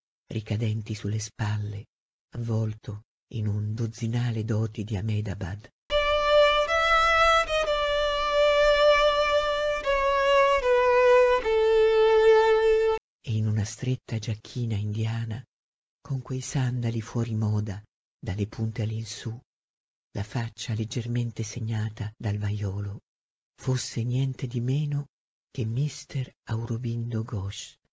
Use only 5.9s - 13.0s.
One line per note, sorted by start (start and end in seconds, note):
5.90 6.67 D5
6.67 7.46 E5
7.46 7.65 D#5
7.65 9.83 D5
9.83 10.62 C#5
10.62 11.40 B4
11.43 12.98 A4